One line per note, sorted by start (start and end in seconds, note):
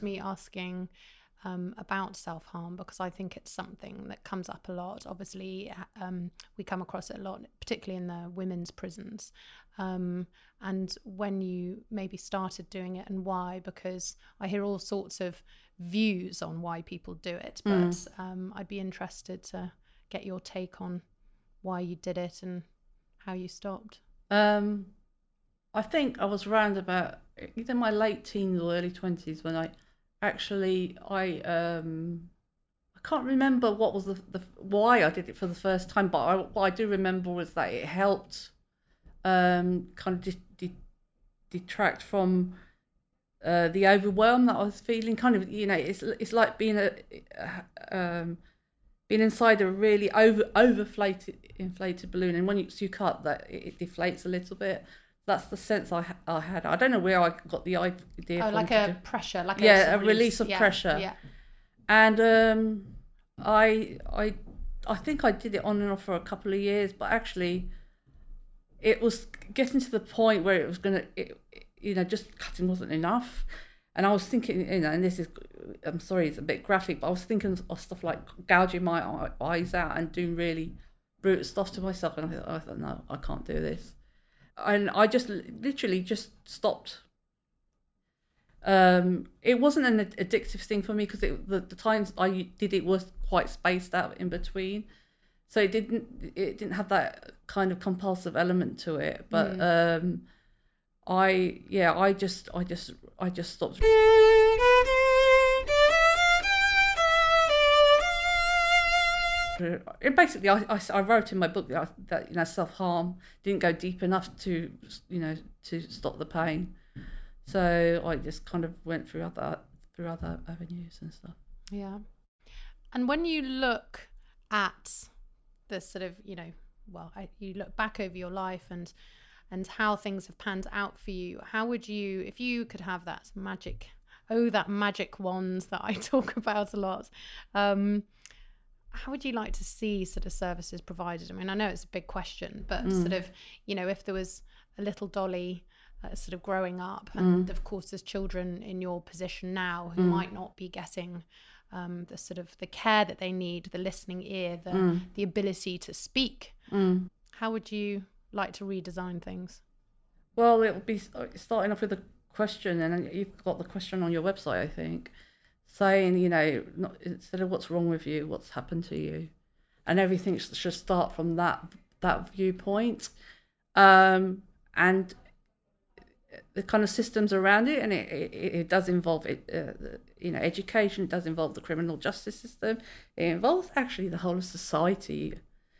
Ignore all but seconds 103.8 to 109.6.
103.82 104.58 A4
104.58 104.84 B4
104.84 105.63 C5
105.68 105.90 D5
105.90 106.15 E5
106.15 106.41 F5
106.42 106.95 G5
106.96 107.49 E5
107.49 108.00 D5
108.00 109.58 F5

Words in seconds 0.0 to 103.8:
me asking um, about self harm? Because I think it's something that comes up a lot. Obviously, um, we come across it a lot, particularly in the women's prisons. Um, and when you maybe started doing it and why? Because I hear all sorts of views on why people do it, but um, I'd be interested to get your take on why you did it and how you stopped. Um, I think I was around about either my late teens or early twenties when I actually I um I can't remember what was the, the why I did it for the first time, but I, what I do remember was that it helped um kind of de- de- detract from uh, the overwhelm that I was feeling. Kind of, you know, it's it's like being a um being inside a really over overflated inflated balloon, and when you, you cut that, it, it deflates a little bit. That's the sense I I had. I don't know where I got the idea. Oh, like a do- pressure, like Yeah, a, a release of Yeah, pressure. Yeah. and um, I I I think I did it on and off for a couple of years, but actually, it was getting to the point where it was gonna, it, you know, just cutting wasn't enough. And I was thinking, you know, and this is, I'm sorry, it's a bit graphic, but I was thinking of stuff like gouging my eyes out and doing really brutal stuff to myself. And I thought, I thought, no, I can't do this. And I just literally just stopped um it wasn't an addictive thing for me because the, the times i did it was quite spaced out in between so it didn't it didn't have that kind of compulsive element to it but um I yeah I just I just I just stopped.